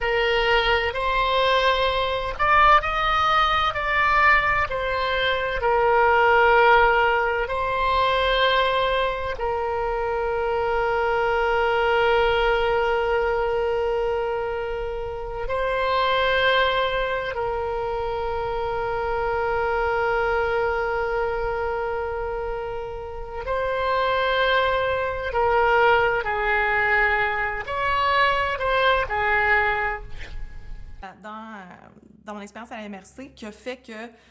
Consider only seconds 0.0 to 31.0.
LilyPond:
\new Staff \with { instrumentName = "oboe" } { \time 4/4 \tempo 4 = 64 ais'4 c''4. d''8 dis''4 | d''4 c''4 ais'2 | c''2 ais'2~ | ais'1~ |
ais'8 c''2 ais'4.~ | ais'1~ | ais'4 c''2 ais'4 | gis'4. cis''4 c''8 gis'4 | }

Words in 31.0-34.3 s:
dans, euh, dans mon expérience à la MRC qui a fait que